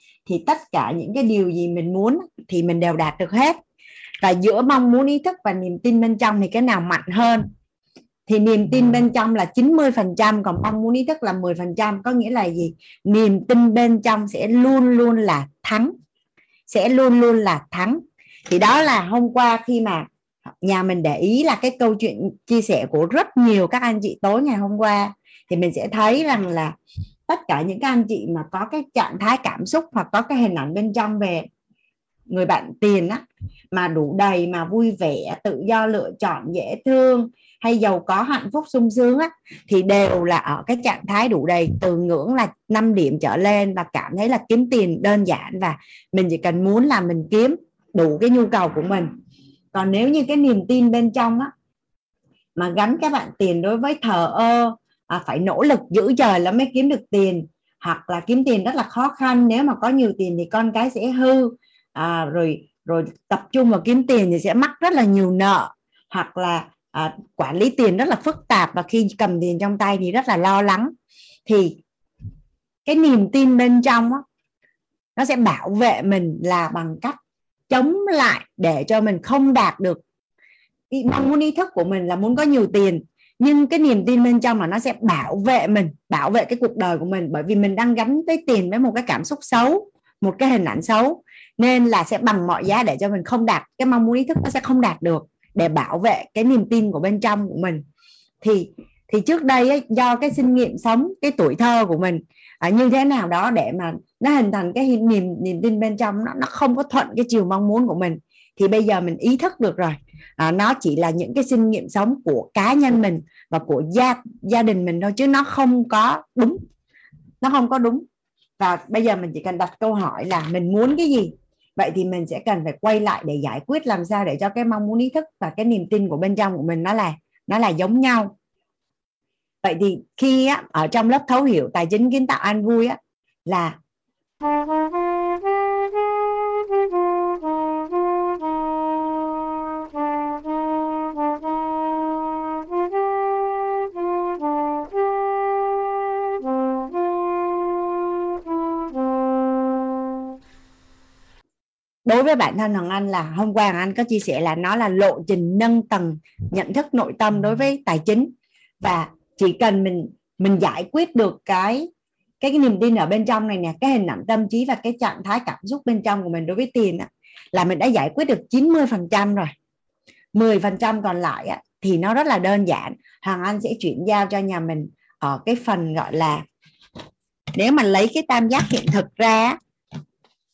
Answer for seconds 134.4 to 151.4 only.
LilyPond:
\new Staff \with { instrumentName = "saxophone" } { \time 4/4 \tempo 4 = 120 d'8 dis'8 f'4 g'4 gis'4~ | gis'8 g'8 f'4 dis'4 f'4 | dis'2. d'4 | dis'4. d'8 dis'2~ |
dis'8 f'8 g'2 f'4 | d'4 g'2. | c'4 f'2. | e'4 c'2. | }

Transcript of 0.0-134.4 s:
thì tất cả những cái điều gì mình muốn thì mình đều đạt được hết. Và giữa mong muốn ý thức và niềm tin bên trong thì cái nào mạnh hơn? Thì niềm tin bên trong là 90% còn mong muốn ý thức là 10% có nghĩa là gì? Niềm tin bên trong sẽ luôn luôn là thắng. Sẽ luôn luôn là thắng. Thì đó là hôm qua khi mà nhà mình để ý là cái câu chuyện chia sẻ của rất nhiều các anh chị tối ngày hôm qua. Thì mình sẽ thấy rằng là tất cả những các anh chị mà có cái trạng thái cảm xúc hoặc có cái hình ảnh bên trong về người bạn tiền á, mà đủ đầy, mà vui vẻ, tự do lựa chọn, dễ thương hay giàu có, hạnh phúc, sung sướng á, thì đều là ở cái trạng thái đủ đầy, từ ngưỡng là 5 điểm trở lên và cảm thấy là kiếm tiền đơn giản và mình chỉ cần muốn là mình kiếm đủ cái nhu cầu của mình còn nếu như cái niềm tin bên trong á mà gắn các bạn tiền đối với thờ ơ à, phải nỗ lực giữ trời là mới kiếm được tiền hoặc là kiếm tiền rất là khó khăn nếu mà có nhiều tiền thì con cái sẽ hư à, rồi rồi tập trung vào kiếm tiền thì sẽ mắc rất là nhiều nợ hoặc là à, quản lý tiền rất là phức tạp và khi cầm tiền trong tay thì rất là lo lắng. Thì cái niềm tin bên trong á, nó sẽ bảo vệ mình là bằng cách chống lại để cho mình không đạt được. Mong muốn ý thức của mình là muốn có nhiều tiền nhưng cái niềm tin bên trong là nó sẽ bảo vệ mình bảo vệ cái cuộc đời của mình bởi vì mình đang gắn tới tiền với một cái cảm xúc xấu một cái hình ảnh xấu nên là sẽ bằng mọi giá để cho mình không đạt cái mong muốn ý thức nó sẽ không đạt được để bảo vệ cái niềm tin của bên trong của mình. Thì thì trước đây ấy, do cái kinh nghiệm sống cái tuổi thơ của mình à, như thế nào đó để mà nó hình thành cái niềm niềm tin bên trong nó nó không có thuận cái chiều mong muốn của mình thì bây giờ mình ý thức được rồi. À, nó chỉ là những cái kinh nghiệm sống của cá nhân mình và của gia gia đình mình thôi chứ nó không có đúng. Nó không có đúng. Và bây giờ mình chỉ cần đặt câu hỏi là mình muốn cái gì? Vậy thì mình sẽ cần phải quay lại để giải quyết làm sao để cho cái mong muốn ý thức và cái niềm tin của bên trong của mình nó là nó là giống nhau vậy thì khi á, ở trong lớp thấu hiểu tài chính kiến tạo an vui á, là